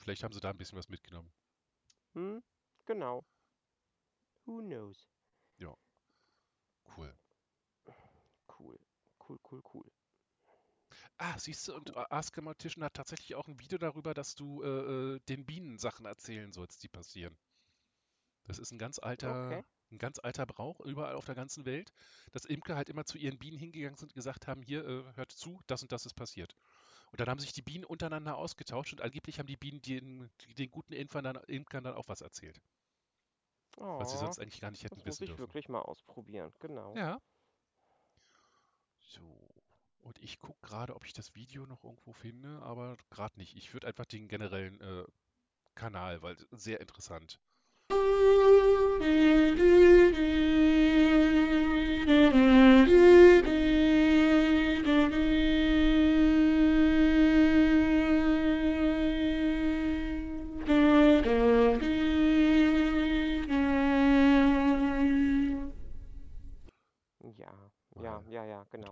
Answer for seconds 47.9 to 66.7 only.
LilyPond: \new Staff \with { instrumentName = "viola" } { \time 4/4 \tempo 4 = 108 g'2 dis'4 f'4 | dis'2.~ dis'8 d'8 | c'4 f'4 dis'2~ | dis'8 d'8 dis'2.~ |
dis'1~ | dis'2. d'4 | ais4 dis'2. | cis'1 | }